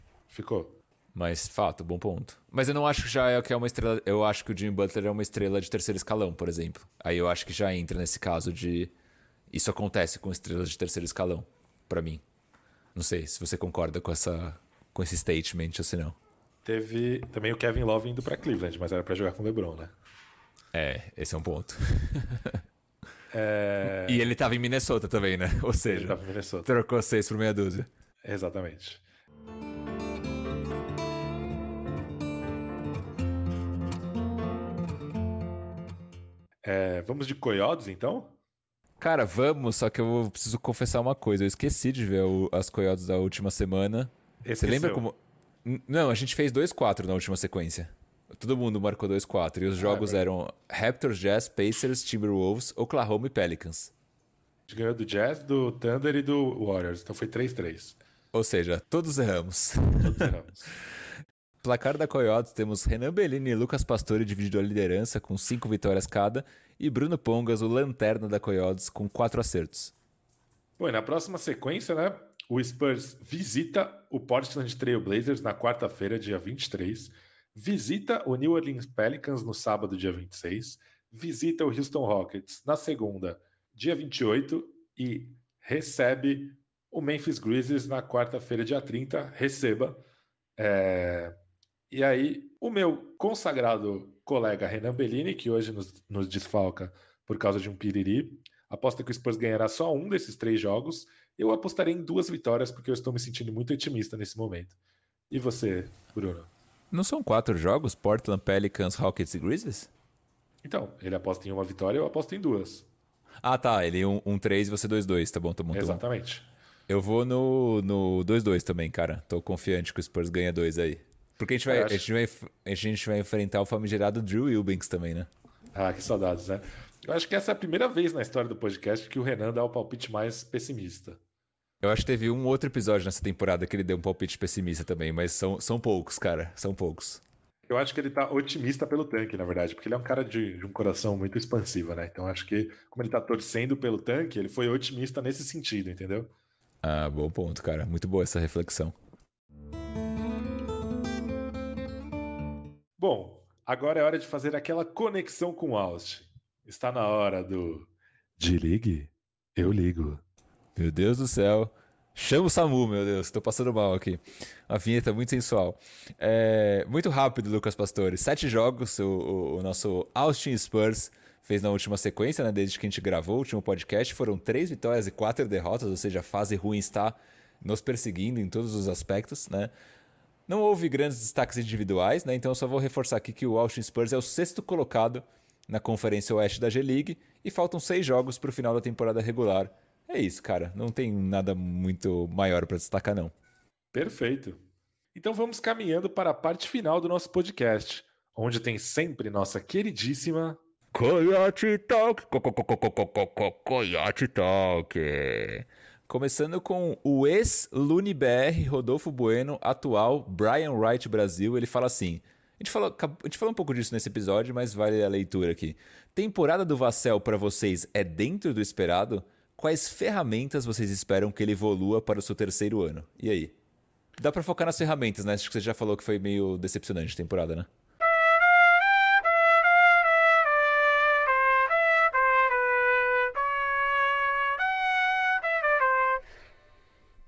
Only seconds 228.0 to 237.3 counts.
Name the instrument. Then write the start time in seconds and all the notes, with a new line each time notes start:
trumpet
228.00 E5
228.40 F5
228.80 G5
229.24 E5
229.63 F5
230.03 E5
230.45 D5
231.26 C5
231.69 E5
232.13 C5
232.49 B4
233.35 C#5
234.58 F#5
235.42 E5
235.62 D5
235.80 C5